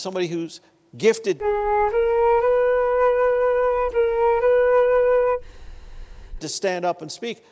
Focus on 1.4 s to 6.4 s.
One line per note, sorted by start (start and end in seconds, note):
1.40 1.90 G#4
1.92 2.40 A#4
2.40 3.90 B4
3.93 4.40 A#4
4.40 5.40 B4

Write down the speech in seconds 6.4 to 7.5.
to stand up and speak,